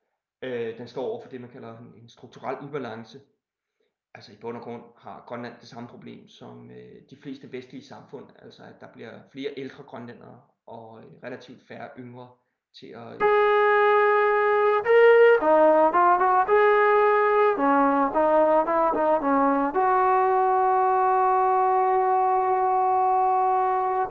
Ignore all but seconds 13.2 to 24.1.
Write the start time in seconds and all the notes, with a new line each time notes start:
13.20 G#4
14.84 A#4
15.40 D#4
15.92 F4
16.19 F#4
16.47 G#4
17.56 C#4
18.13 D#4
18.65 E4
18.93 D#4
19.20 C#4
19.73 F#4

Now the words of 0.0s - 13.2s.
øh, den står over for det, man kalder en, en strukturel ubalance. Altså i bund og grund har Grønland det samme problem som øh, de fleste vestlige samfund, altså at der bliver flere ældre grønlændere og øh, relativt færre yngre til at,